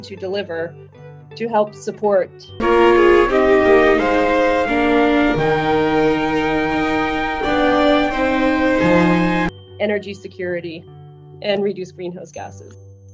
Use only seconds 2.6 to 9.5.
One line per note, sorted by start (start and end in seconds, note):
2.60 3.26 A#3
2.60 3.29 F4
2.60 2.94 A#4
2.60 3.30 C#5
2.96 3.29 G#4
3.26 3.60 C4
3.26 4.66 D#4
3.26 3.98 G4
3.26 3.98 D#5
3.64 3.98 A#3
3.98 4.66 G#3
3.98 4.67 C5
3.98 5.36 F5
4.66 5.35 A#3
4.66 5.37 D4
4.66 7.42 A#4
5.36 6.72 D#3
5.36 7.44 D#4
5.36 8.80 G5
6.72 7.41 D#4
7.42 8.10 B3
7.42 8.12 D4
7.42 8.10 D5
8.10 8.79 C4
8.10 9.49 D#4
8.10 9.48 C5
8.80 9.49 F3
8.80 9.49 G#5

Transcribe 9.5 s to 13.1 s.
energy security and reduce greenhouse gases.